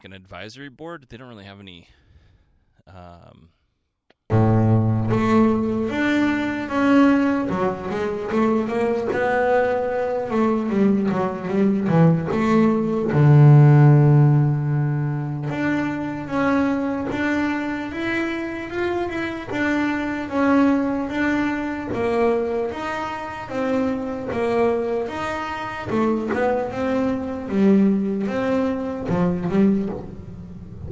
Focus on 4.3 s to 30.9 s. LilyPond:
\new Staff \with { instrumentName = "double bass" } { \time 4/4 \tempo 4 = 75 a,4 a4 d'4 cis'4 | fis8 gis8 a8 ais8 b4. a8 | g8 fis8 g8 e8 a4 d4~ | d2 d'4 cis'4 |
d'4 e'4 f'8 e'8 d'4 | cis'4 d'4 ais4 dis'4 | c'4 ais4 dis'4 a8 b8 | c'4 g4 c'4 f8 g8 | }